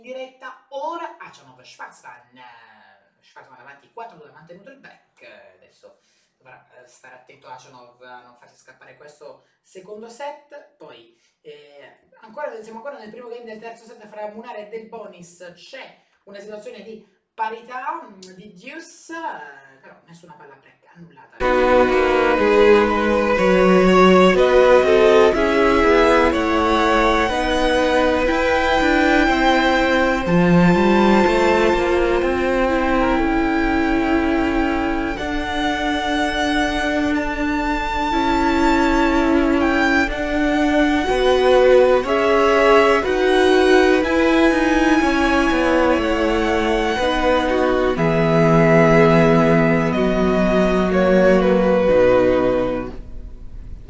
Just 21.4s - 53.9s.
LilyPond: <<
  \new Staff \with { instrumentName = "violin" } { \time 4/4 \tempo 4 = 61 b'2 cis''4 dis''4 | e''4 fis''2 g''4~ | g''4 a''2 g''4~ | g''2 fis''2 |
a''2~ a''8 g''8 fis''4~ | fis''4 e''4 fis''4 gis''4~ | gis''4 fis''2 e''4~ | e''4 dis''4 cis''8 b'4. | }
  \new Staff \with { instrumentName = "violin" } { \time 4/4 fis'4 gis'8 b'4 cis''8 b'8 a'8 | gis'4 cis''4 b'2 | c''2.~ c''8. ais'16 | a'1~ |
a'1 | b'4 cis''4 b'2 | cis''2 b'8 fis'8 gis'4~ | gis'4 fis'2. | }
  \new Staff \with { instrumentName = "viola" } { \time 4/4 dis'2 fis'2 | e'2 dis'4 e'4~ | e'4 f'2~ f'8 e'8~ | e'2 d'2~ |
d'4 e'2 d'4 | fis'4 gis'4 fis'4 e'4~ | e'2 dis'4 b4~ | b2 ais4 dis'4 | }
  \new Staff \with { instrumentName = "cello" } { \time 4/4 b8 ais8 gis4 fis4 b8 c'8 | cis'8 b8 a4 b4 e'8 d'8 | c'4 f8 g8 a8 ais8 c'4 | cis'2 d'2~ |
d'4 cis'2 d'4 | b4 cis'4 dis'4 e'8 dis'8 | cis'8 b8 a4 b4 e4~ | e4 fis2 b,4 | }
>>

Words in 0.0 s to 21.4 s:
diretta. Ora Achanov Schwarzman, Schwarzman avanti 4 dove ha mantenuto il break, adesso dovrà eh, stare attento Achanov a non farsi scappare questo secondo set. Poi eh, ancora, siamo ancora nel primo game del terzo set fra Munare e Del Bonis, c'è una situazione di parità, mm, di deuce, eh, però nessuna palla break annullata